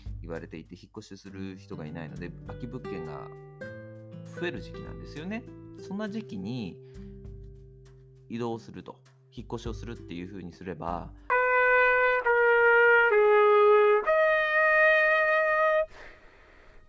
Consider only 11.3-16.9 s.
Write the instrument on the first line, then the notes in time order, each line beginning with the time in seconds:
trumpet
11.30 B4
12.25 A#4
13.11 G#4
14.06 D#5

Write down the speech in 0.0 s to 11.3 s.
言われていて引っ越しする人がいないので空き物件が増える時期なんですよね。そんな時期に移動すると引っ越しをするっていう風にすれば